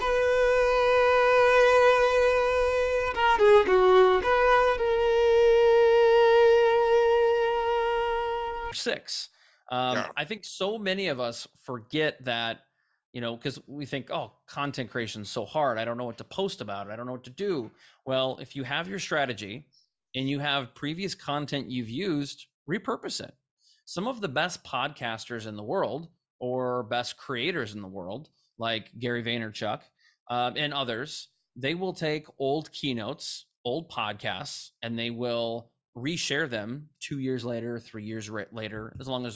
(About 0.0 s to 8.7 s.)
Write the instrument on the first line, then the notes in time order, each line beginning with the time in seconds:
violin
0.00 B4
3.14 A#4
3.38 G#4
3.67 F#4
4.23 B4
4.77 A#4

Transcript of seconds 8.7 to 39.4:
six. Um, yeah. I think so many of us forget that you know, because we think, oh, content creation is so hard. I don't know what to post about it. I don't know what to do. Well, if you have your strategy and you have previous content you've used, repurpose it. Some of the best podcasters in the world or best creators in the world, like Gary Vaynerchuk um, and others, they will take old keynotes, old podcasts, and they will reshare them two years later, three years later, as long as